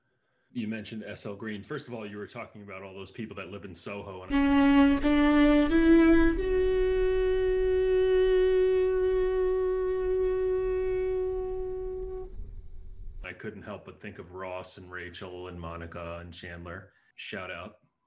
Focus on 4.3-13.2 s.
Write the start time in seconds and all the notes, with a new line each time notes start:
4.30 C#4
5.03 D4
5.69 E4
6.37 F#4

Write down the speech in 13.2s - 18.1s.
I couldn't help but think of Ross and Rachel and Monica and Chandler. Shout out